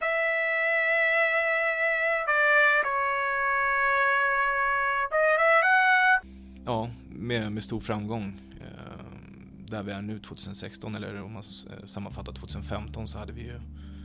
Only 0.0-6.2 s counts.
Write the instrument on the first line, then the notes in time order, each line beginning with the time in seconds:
trumpet
0.01 E5
2.26 D5
2.83 C#5
5.11 D#5
5.37 E5
5.62 F#5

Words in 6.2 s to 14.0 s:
ja, med, med stor framgång. Eh, där vi är nu 2016 eller om man eh, sammanfattar 2015 så hade vi ju